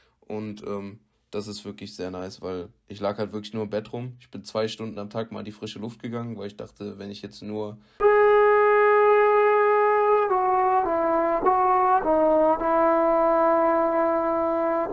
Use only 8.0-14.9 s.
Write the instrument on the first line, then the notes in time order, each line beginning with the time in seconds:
trombone
8.00 G#4
10.29 F#4
10.84 E4
11.44 F#4
12.03 D#4
12.59 E4